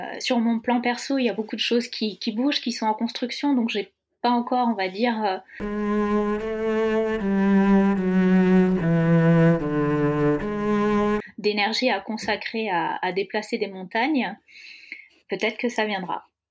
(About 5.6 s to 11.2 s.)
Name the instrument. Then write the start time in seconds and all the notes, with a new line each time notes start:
cello
5.60 G#3
6.40 A3
7.19 G3
7.96 F#3
8.81 E3
9.60 D3
10.41 G#3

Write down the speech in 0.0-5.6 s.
sur mon plan perso, il y a beaucoup de choses qui, bougent, qui sont en construction, donc j'ai pas encore, on va dire,